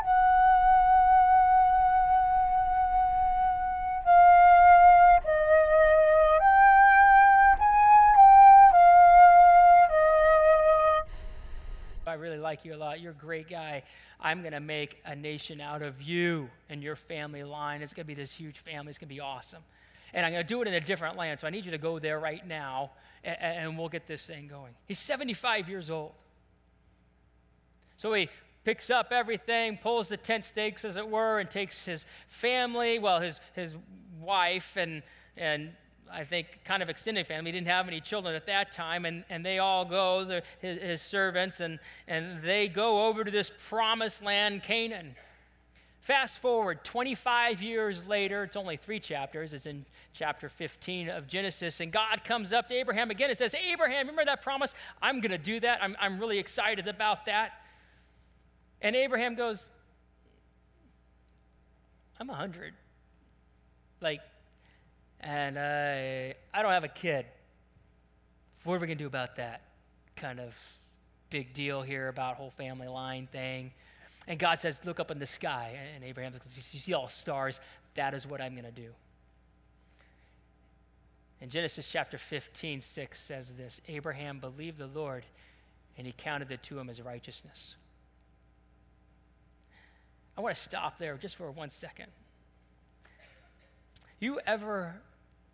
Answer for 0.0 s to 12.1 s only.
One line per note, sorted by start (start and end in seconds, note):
0.00 4.04 F#5
4.04 5.20 F5
5.24 6.39 D#5
6.39 7.55 G5
7.58 8.15 G#5
8.15 8.72 G5
8.72 9.88 F5
9.88 11.05 D#5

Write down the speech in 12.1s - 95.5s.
I really like you a lot. You're a great guy. I'm going to make a nation out of you and your family line. It's going to be this huge family. It's going to be awesome. And I'm going to do it in a different land. So I need you to go there right now, and, and we'll get this thing going. He's 75 years old. So he picks up everything, pulls the tent stakes, as it were, and takes his family, well, his, his wife, and, and I think kind of extended family. He didn't have any children at that time, and, and they all go, the, his, his servants, and, and they go over to this promised land, Canaan. Fast forward 25 years later, it's only three chapters, it's in chapter 15 of Genesis, and God comes up to Abraham again and says, Abraham, remember that promise? I'm going to do that. I'm, I'm really excited about that. And Abraham goes, I'm 100. Like, and I, I don't have a kid. What are we going to do about that? Kind of big deal here about whole family line thing. And God says, Look up in the sky. And Abraham says, You see all stars? That is what I'm going to do. In Genesis chapter 15, 6 says this Abraham believed the Lord, and he counted it to him as righteousness. I want to stop there just for one second. You ever